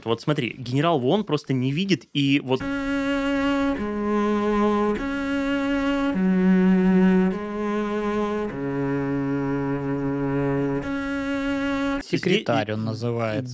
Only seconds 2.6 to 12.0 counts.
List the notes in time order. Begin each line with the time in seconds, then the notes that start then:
2.60 C#4
3.78 G#3
4.98 C#4
6.13 F#3
7.31 G#3
8.50 C#3
10.82 C#4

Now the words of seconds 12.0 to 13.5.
Секретарь здесь... он называется.